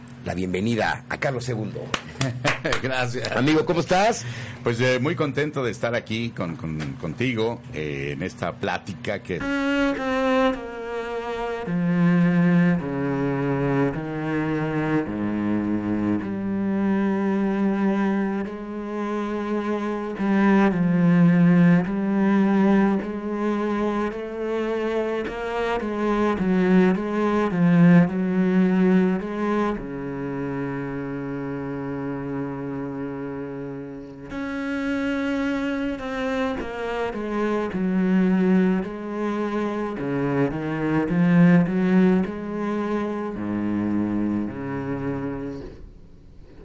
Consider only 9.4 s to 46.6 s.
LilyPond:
\new Staff \with { instrumentName = "cello" } { \time 4/4 \tempo 4 = 53 cis'8 c'8 ais4 f4 cis4 | dis4 gis,4 g2 | gis4. g8 f4 g4 | gis4 a4 ais8 gis8 fis8 gis8 |
f8 fis4 gis8 cis2~ | cis2 cis'4. c'8 | ais8 gis8 fis4 gis4 cis8 dis8 | f8 fis8 gis4 gis,4 cis4 | }